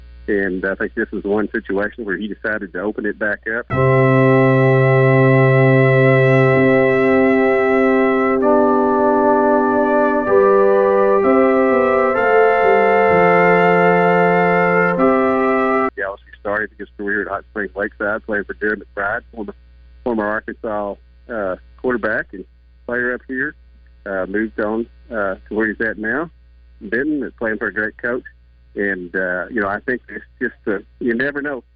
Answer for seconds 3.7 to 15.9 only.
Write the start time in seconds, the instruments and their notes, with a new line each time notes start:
3.70 tuba C3, trombone C4, horn G4, trumpet E5
6.55 tuba C4
8.40 tuba B3, trombone D4, trumpet D5
10.26 tuba G3, trombone G4, horn B4
11.23 tuba C4, horn C5, trumpet E5
11.70 tuba B3
12.14 tuba A3, trombone A4, trumpet F5
12.62 tuba G3
13.09 tuba F3
14.97 tuba C4, trombone G4, trumpet E5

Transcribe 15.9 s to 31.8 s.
He obviously started his career at Hot Springs Lakeside, playing for Jared McBride, former former Arkansas uh, quarterback and player up here. Uh, moved on uh, to where he's at now, Benton, is playing for a great coach. And uh, you know, I think it's just uh, you never know.